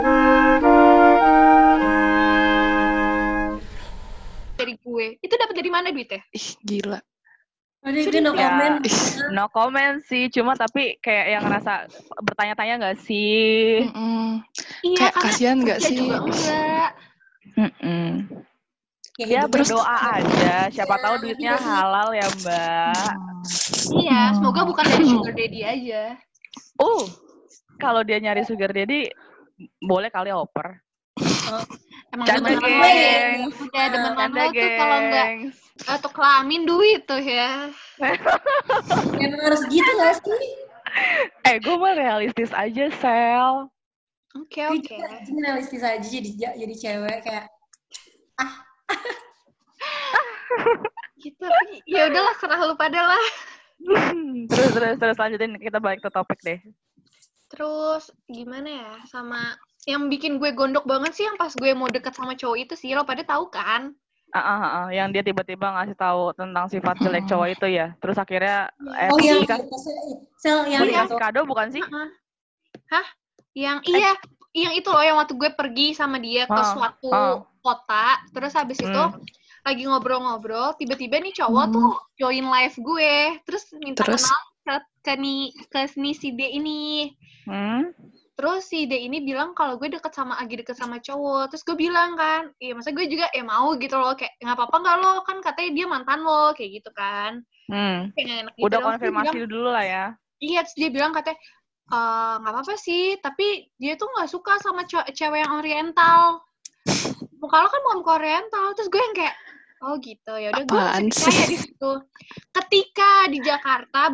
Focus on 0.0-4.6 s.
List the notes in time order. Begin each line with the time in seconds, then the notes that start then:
0.00 C4 D#4 C5 G#5
0.60 D4 F4 A#4 F5
1.20 D#4 G5
1.75 C5 G#5
1.81 G#3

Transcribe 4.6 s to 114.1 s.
dari gue. Itu dapat dari mana duitnya? Ih gila. Aduh, itu no Ya. comment. Ih, no comment sih, cuma tapi kayak yang ngerasa bertanya-tanya nggak sih? mm-mm. Iya, Kayak kasihan nggak sih? juga enggak. Mm-mm. Ya, Ya Terus- berdoa aja, siapa tahu Iya, duitnya sih. halal ya Mbak. Iya, semoga bukan dari sugar daddy aja. Oh, kalau dia nyari sugar daddy, boleh kali oper. Emang Canda demen ya, demen lama Canda tuh kalau enggak atau kelamin duit tuh ya. Emang harus gitu gak sih? Eh, gue mah realistis aja, Sel. Oke, oke. anjing realistis aja jadi jadi cewek kayak Gitu, tapi ya udahlah serah lu pada lah. terus, terus, terus lanjutin. Kita balik ke topik deh. Terus gimana ya sama yang bikin gue gondok banget sih yang pas gue mau deket sama cowok itu sih lo pada tahu kan? Ah, ah, ah, ah. yang dia tiba-tiba ngasih tahu tentang sifat jelek cowok itu ya. Terus akhirnya eh, oh yang dikasih, sel yang Iya. dikasih kado bukan sih? Heeh. Hah? Yang iya, yang itu loh yang waktu gue pergi sama dia ke Ah, suatu ah. kota, terus habis itu Hmm. lagi ngobrol-ngobrol, tiba-tiba nih cowok Hmm. tuh join live gue, terus minta Terus? kenal ke ke nih ke nih si D ini. Hmm? Terus si D ini bilang kalau gue deket sama lagi deket sama cowok. Terus gue bilang kan, iya masa gue juga ya mau gitu loh, kayak nggak apa-apa nggak lo kan katanya dia mantan lo kayak gitu kan. Hmm. Kayak enak gitu. Udah konfirmasi bilang, dulu lah ya. Iya, terus dia bilang katanya "Eh, nggak apa-apa sih, tapi dia tuh nggak suka sama ce- cewek yang oriental. Muka lo kan bukan muka oriental. Terus gue yang kayak, oh gitu ya udah gue percaya sih? di situ. Ketika di Jakarta